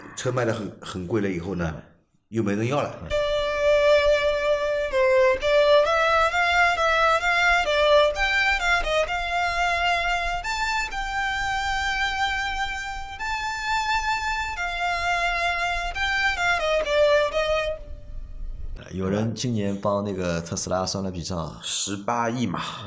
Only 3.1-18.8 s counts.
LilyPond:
\new Staff \with { instrumentName = "violin" } { \time 4/4 \tempo 4 = 131 d''1 | c''4 d''4 e''4 f''4 | e''4 f''4 d''4 g''4 | f''8 dis''8 f''2. |
a''4 g''2.~ | g''2 a''2~ | a''4 f''2. | g''4 f''8 dis''8 d''4 dis''4 | }